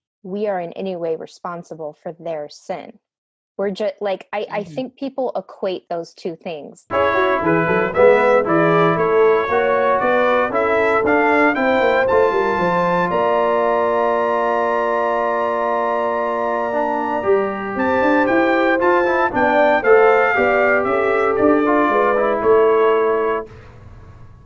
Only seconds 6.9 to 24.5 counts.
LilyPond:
<<
  \new Staff \with { instrumentName = "trumpet" } { \time 4/4 \tempo 4 = 116 cis''4 b'4 e''4 d''4 | cis''2 d''4 e''4 | f''4 g''4 a''2 | ais''1~ |
ais''1~ | ais''4 a''4 g''4 a''4 | g''4 f''2 e''4 | d''2 cis''2 | }
  \new Staff \with { instrumentName = "horn" } { \time 4/4 gis'8 fis'8 gis'8 a'8 b'4 gis'4 | a'4 cis''4 b'4 a'4~ | a'4 c''4. ais'8 c''4 | d''1~ |
d''1~ | d''4 c''2. | d''4 c''4 d''4 a'4~ | a'4 b'4 a'2 | }
  \new Staff \with { instrumentName = "trombone" } { \time 4/4 e'2 b4 e'4~ | e'4 fis'2 e'4 | d'4 e'4 f'2~ | f'1~ |
f'2. d'4 | g'2. f'8 e'8 | d'4 a'4 g'2~ | g'8 f'4 e'2~ e'8 | }
  \new Staff \with { instrumentName = "tuba" } { \time 4/4 cis'4 e8 fis8 gis4 e4 | a4 ais4 b4 cis'4 | d'4 c'8 ais8 a8 g8 f4 | ais1~ |
ais1 | g4 c'8 d'8 e'4 f'4 | b4 a4 b4 cis'4 | d'4 gis4 a2 | }
>>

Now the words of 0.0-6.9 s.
we are in any way responsible for their sin. We're just like, I, mm-hmm. I think people equate those two things.